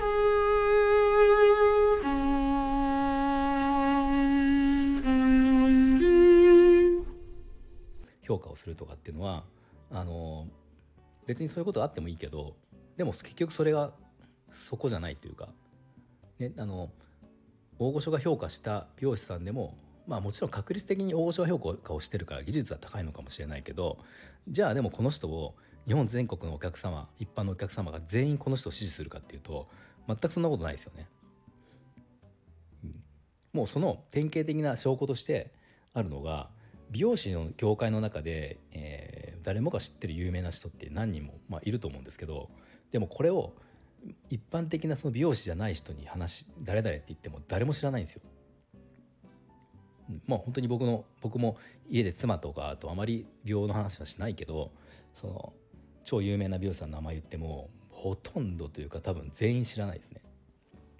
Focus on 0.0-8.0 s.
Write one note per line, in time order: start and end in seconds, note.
0.00 2.00 G#4
2.02 5.02 C#4
5.02 6.00 C4
6.00 7.00 F4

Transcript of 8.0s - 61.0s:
評価をするとかっていうのはあの別にそういうことあってもいいけどでも結局それがそこじゃないというか、ね、あの大御所が評価した美容師さんでもまあもちろん確率的に大御所が評価をしてるから技術は高いのかもしれないけどじゃあでもこの人を日本全国のお客様一般のお客様が全員この人を支持するかっていうと全くそんなことないですよね。もうその典型的な証拠としてあるのが美容師の業界の中で、えー、誰もが知ってる有名な人って何人も、まあ、いると思うんですけどでもこれを一般的なその美容師じゃない人に話誰々って言っても誰も知らないんですよ。まあ本当に僕の僕も家で妻とかとあまり美容の話はしないけどその超有名な美容師さんの名前言ってもほとんどというか多分全員知らないですね。